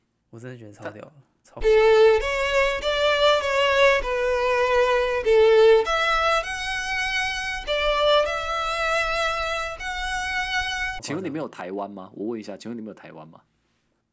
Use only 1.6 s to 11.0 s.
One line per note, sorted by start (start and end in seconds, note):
1.62 2.20 A4
2.20 2.81 C#5
2.81 3.41 D5
3.41 4.01 C#5
4.02 5.23 B4
5.24 5.85 A4
5.85 6.43 E5
6.43 7.64 F#5
7.67 8.25 D5
8.25 9.77 E5
9.79 10.99 F#5